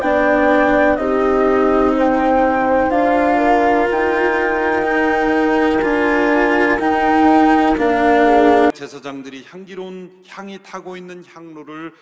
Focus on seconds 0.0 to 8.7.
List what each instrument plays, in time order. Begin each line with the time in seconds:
0.00 bassoon B3, cello D4, horn D5, flute G5
0.96 bassoon C4, cello D#4, horn G4, flute D#5
1.95 horn C5, flute G5
2.89 bassoon D4, cello F4, flute F5
3.37 horn A#4
3.91 bassoon D#4, flute G5
4.82 cello D#4
5.81 bassoon D4, cello F4, flute G#5
6.79 bassoon D#4, cello D#4, flute G5
7.76 bassoon A#3, cello D4, flute F5
8.24 horn G#4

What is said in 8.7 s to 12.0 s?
제사장들이 향기로운 향이 타고 있는 향로를